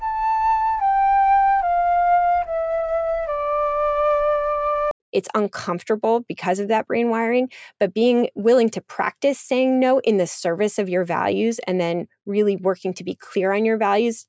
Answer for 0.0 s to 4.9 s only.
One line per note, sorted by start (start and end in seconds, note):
0.00 0.80 A5
0.80 1.62 G5
1.62 2.44 F5
2.45 3.27 E5
3.27 4.91 D5